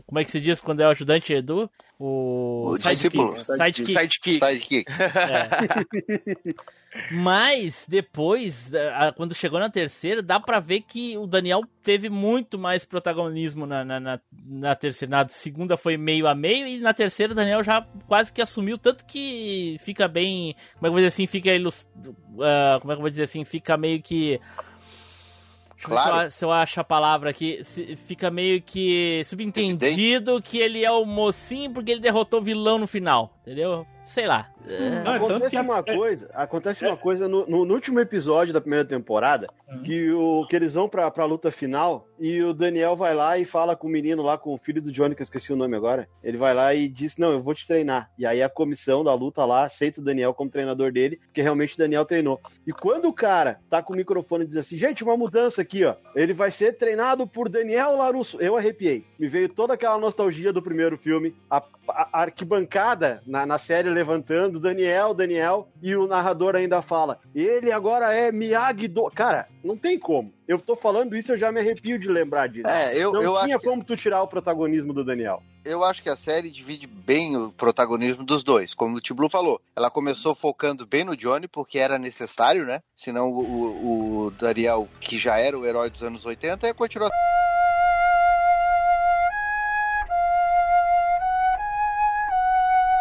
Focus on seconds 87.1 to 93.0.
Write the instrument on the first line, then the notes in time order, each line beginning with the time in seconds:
flute
87.10 F5
89.29 G#5
90.08 F5
91.18 F#5
91.57 G#5
92.29 F#5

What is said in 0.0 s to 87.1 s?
Como é que se diz quando é o ajudante Edu? O. O discípulo. Sidekick. Sidekick. Sidekick. É. Mas depois, quando chegou na terceira, dá pra ver que o Daniel teve muito mais protagonismo na, na, na, na terceira. Na segunda foi meio a meio e na terceira o Daniel já quase que assumiu, tanto que fica bem. Como é que eu vou dizer assim? Fica ilus- ah, Como é que eu vou dizer assim? Fica meio que. Deixa eu ver se eu Claro. se eu acho a palavra aqui. Se- Fica meio que subentendido que ele é o mocinho porque ele derrotou o vilão no final. Entendeu? Sei lá. É, Não, é Acontece que a- uma é- coisa, acontece uma coisa no, no- no último episódio da primeira temporada, Uhum. que, o, que eles vão pra, pra luta final e o Daniel vai lá e fala com o menino lá, com o filho do Johnny, que eu esqueci o nome agora. Ele vai lá e diz: Não, eu vou te treinar. E aí a comissão da luta lá aceita o Daniel como treinador dele, porque realmente o Daniel treinou. E quando o cara tá com o microfone e diz assim: Gente, uma mudança aqui, ó. Ele vai ser treinado por Daniel Larusso. Eu arrepiei. Me veio toda aquela nostalgia do primeiro filme, a, a- a arquibancada na, na série levantando, Daniel, Daniel, e o narrador ainda fala: ele agora é Miyagi-Do. Cara, não tem como. Eu tô falando isso, eu já me arrepio de lembrar disso. É, eu, não eu, tinha acho que, como tu tirar o protagonismo do Daniel. Eu acho que a série divide bem o protagonismo dos dois. Como o Tiblu falou, ela começou focando bem no Johnny, porque era necessário, né? Senão o, o, o Daniel, que já era o herói dos anos 80, ia continuar